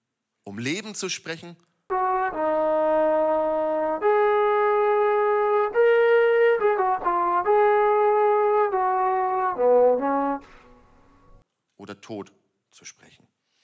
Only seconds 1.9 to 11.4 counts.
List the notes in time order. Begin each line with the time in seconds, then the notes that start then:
1.90 F#4
2.33 D#4
4.01 G#4
5.74 A#4
6.59 G#4
6.77 F#4
7.04 F4
7.45 G#4
8.71 F#4
9.56 B3
9.98 C#4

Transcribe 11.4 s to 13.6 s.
oder Tod zu sprechen?